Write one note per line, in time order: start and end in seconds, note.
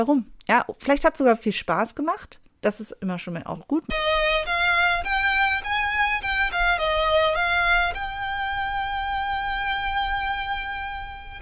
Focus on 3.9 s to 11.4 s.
3.90 4.45 D#5
4.46 5.03 F5
5.04 5.61 G5
5.64 6.21 G#5
6.22 6.50 G5
6.52 6.78 F5
6.78 7.35 D#5
7.35 7.93 F5
7.94 11.40 G5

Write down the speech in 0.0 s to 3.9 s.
rum. Ja, vielleicht hat es sogar viel Spaß gemacht. Das ist immer schon mal auch gut.